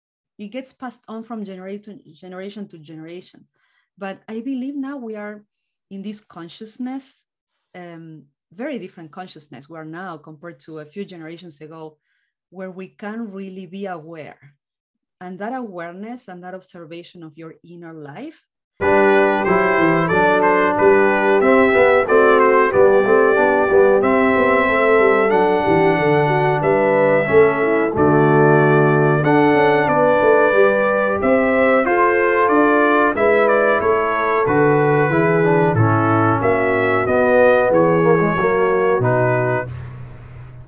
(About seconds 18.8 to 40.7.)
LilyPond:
<<
  \new Staff \with { instrumentName = "trumpet" } { \time 4/4 \tempo 4 = 92 b'4 c''4 d''8 c''8 b'4 | e''4 d''8 c''8 d''2 | e''2 fis''2 | e''2 d''2 |
fis''4 d''2 e''4 | c''4 d''4 e''8 d''8 cis''4 | b'2 a'4 e''4 | dis''4 cis''2 b'4 | }
  \new Staff \with { instrumentName = "horn" } { \time 4/4 g'2 a'4 g'4~ | g'4 fis'4 g'2~ | g'4 a'4. g'8 a'8 fis'8 | b'4 a'8 e'8 fis'2 |
a'4 b'2 c''4 | a'2 b'4 a'4~ | a'4 gis'4 e'4 fis'4~ | fis'4 gis'4 fis'2 | }
  \new Staff \with { instrumentName = "trombone" } { \time 4/4 d'4 e'4 d'2 | c'8 b8 c'4 b8 c'8 d'8 b8 | c'2 d'2~ | d'4 cis'4 a2 |
d'2 g'2 | f'2 e'2 | fis'4 e'8 d'8 cis'2 | b4. ais16 gis16 ais4 dis'4 | }
  \new Staff \with { instrumentName = "tuba" } { \time 4/4 g4 fis8 e8 fis4 g4 | c'8 b8 a4 g8 a8 b8 g8 | c'8 b8 a8 g8 fis8 e8 d4 | g4 a4 d2 |
d'8 cis'8 b8 a8 g4 c'4 | f'4 d'4 gis4 a4 | d4 e4 a,4 ais4 | b4 e4 fis4 b,4 | }
>>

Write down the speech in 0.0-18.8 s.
it gets passed on from generation to generation to generation but i believe now we are in this consciousness um, very different consciousness we are now compared to a few generations ago where we can really be aware and that awareness and that observation of your inner life